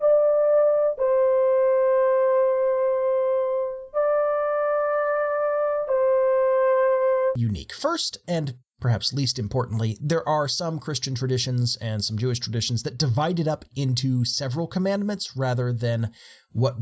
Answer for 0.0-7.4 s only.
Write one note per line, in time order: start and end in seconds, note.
0.00 0.98 D5
0.98 3.93 C5
3.93 5.88 D5
5.88 7.35 C5